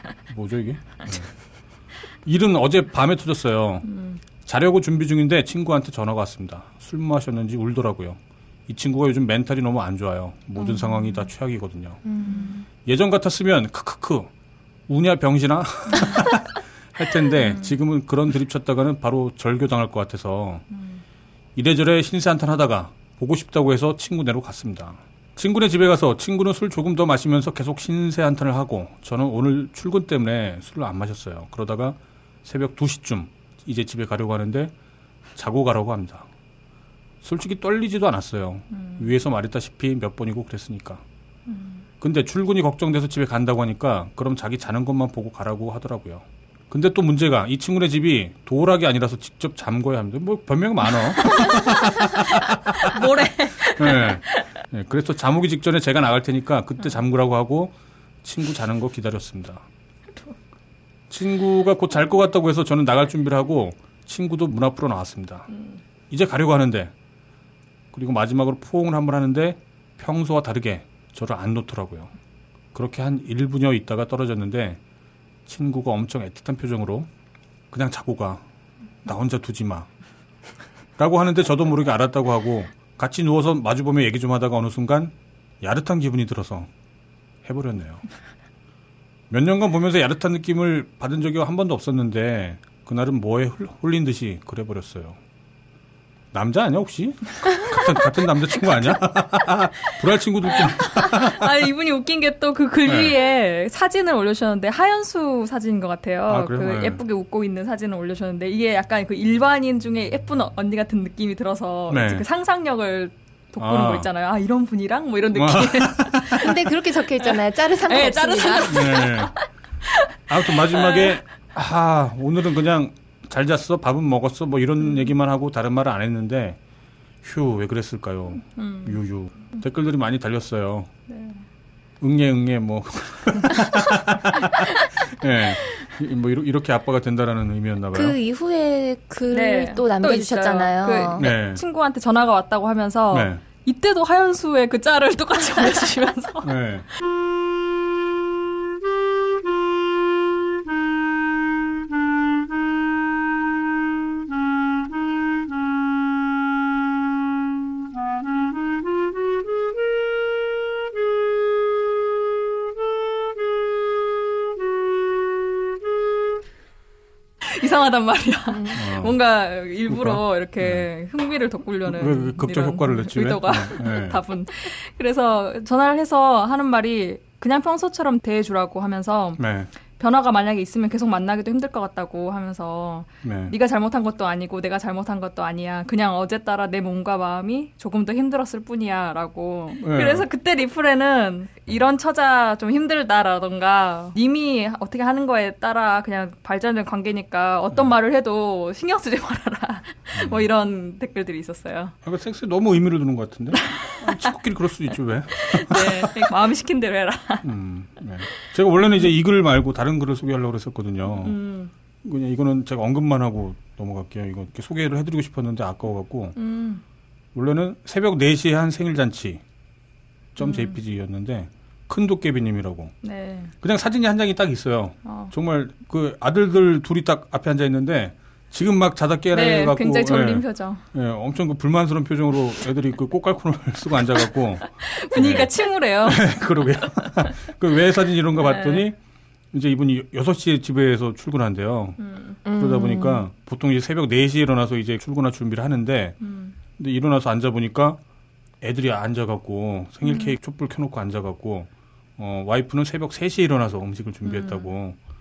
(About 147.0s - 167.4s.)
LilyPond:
\new Staff \with { instrumentName = "clarinet" } { \time 4/4 \tempo 4 = 99 f'2. g'4 | f'2 dis'2 | d'4 dis'2. | cis'4 dis'4 cis'2~ |
cis'2 b8 cis'8 dis'8 f'8 | fis'8 gis'8 ais'2 gis'4~ | gis'2 a'4 gis'4~ | gis'4 fis'2 gis'4 | }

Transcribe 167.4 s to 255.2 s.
이상하단 말이야. 음. 어. 뭔가 일부러 그러니까? 이렇게 네. 흥미를 돋구려는 왜, 왜 극적 효과를 냈지? 의도가 네. 다분. 그래서 전화를 해서 하는 말이 그냥 평소처럼 대해주라고 하면서 네. 변화가 만약에 있으면 계속 만나기도 힘들 것 같다고 하면서 네. 네가 잘못한 것도 아니고 내가 잘못한 것도 아니야. 그냥 어제 따라 내 몸과 마음이 조금 더 힘들었을 뿐이야라고. 네. 그래서 그때 리플에는 이런 처자 좀 힘들다라던가 님이 어떻게 하는 거에 따라 그냥 발전된 관계니까 어떤 네. 말을 해도 신경 쓰지 말아라. 음. 뭐 이런 댓글들이 있었어요. 아, 그 섹스에 너무 의미를 두는 것 같은데? 친구끼리 그럴 수도 있죠 왜? 네, 마음이 시킨 대로 해라. 음, 네. 제가 원래는 이제 이 글 말고 다른 글을 소개하려고 했었거든요. 음. 그냥 이거는 제가 언급만 하고 넘어갈게요. 이거 소개를 해드리고 싶었는데 아까워갖고 음. 원래는 새벽 4시에 한 생일잔치 점 .jpg였는데 큰 도깨비님이라고. 네. 그냥 사진이 한 장이 딱 있어요. 어. 정말 그 아들들 둘이 딱 앞에 앉아 있는데 지금 막 자다 깨어나갖고 네, 굉장히 졸린 예, 표정. 예, 엄청 그 불만스러운 표정으로 애들이 그 꽃갈콘을 쓰고 앉아 갖고 분위기가 예. 침울해요. 그러게요. 그외 사진 이런 거 네. 봤더니 이제 이분이 6시에 집에서 출근한대요. 음. 그러다 보니까 보통 이제 새벽 4시에 일어나서 이제 출근할 준비를 하는데 음. 근데 일어나서 앉아 보니까 애들이 앉아 갖고 생일 음. 케이크 촛불 켜 놓고 앉아 갖고 어 와이프는 새벽 3시에 일어나서 음식을 준비했다고.